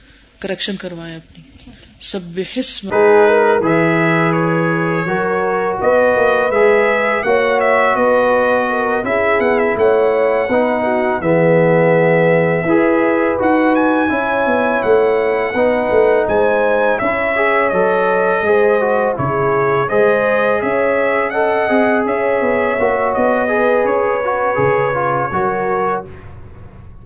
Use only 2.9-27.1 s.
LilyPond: <<
  \new Staff \with { instrumentName = "trumpet" } { \time 4/4 \tempo 4 = 83 b'4 e''4 cis''2 | dis''4 e''4 fis''8 e''8 dis''4~ | dis''8 e''8 fis''16 e''16 fis''2 e''8~ | e''2~ e''8 fis''8 gis''4~ |
gis''8 fis''2 gis''4 e''8~ | e''8 dis''2 cis''4 dis''8~ | dis''8 e''4 fis''4 e''4. | dis''4 cis''2. | }
  \new Staff \with { instrumentName = "horn" } { \time 4/4 gis'8 ais'8 b'2 ais'4 | b'2 cis''4 b'4 | ais'8 gis'4 cis''4 b'8 fis'8 gis'8~ | gis'4. b'2 cis''8~ |
cis''4. b'4 c''4 cis''8~ | cis''4. c''4 gis'4 c''8~ | c''8 cis''4 dis''4 cis''4.~ | cis''8 b'2~ b'8 ais'4 | }
  \new Staff \with { instrumentName = "trombone" } { \time 4/4 dis'4 gis'2 fis'4~ | fis'4 gis'4 fis'2~ | fis'8 e'2 dis'4 b8~ | b4. gis'4 fis'4 e'8~ |
e'4. dis'2 e'8 | gis'8 a'4 gis'8 fis'8 e'4 gis'8~ | gis'4. a'8 gis'4. fis'8~ | fis'8 gis'4 fis'8 gis'8 f'8 fis'4 | }
  \new Staff \with { instrumentName = "tuba" } { \time 4/4 gis4 e2 fis4 | b8 ais8 gis4 ais4 b4~ | b8 cis'8 b8 a4 b4 e8~ | e4. e'4 dis'4 cis'8 |
b8 a4 b8 a8 gis4 cis'8~ | cis'8 fis4 gis4 cis4 gis8~ | gis8 cis'4. c'8 cis'8 b8 ais8 | b4 cis'4 cis4 fis4 | }
>>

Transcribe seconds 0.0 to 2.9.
کریکشن کروائیں اپنی. سب حسم